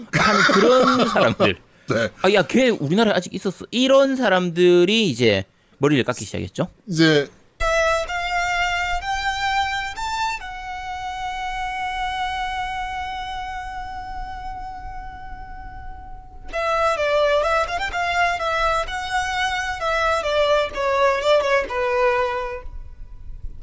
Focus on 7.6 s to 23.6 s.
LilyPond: \new Staff \with { instrumentName = "violin" } { \time 4/4 \tempo 4 = 128 e''4 f''2 g''4~ | g''4 a''4 fis''2~ | fis''1~ | fis''1~ |
fis''2. e''4 | d''4 e''8 f''16 g''16 f''4 e''4 | fis''2 e''4 d''4 | cis''4 d''8 cis''8 b'2 | }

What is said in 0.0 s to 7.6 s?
하는 그런 사람들. 네. 아, 야, 걔 우리나라에 아직 있었어. 이런 사람들이 이제 머리를 깎기 시작했죠. 이제,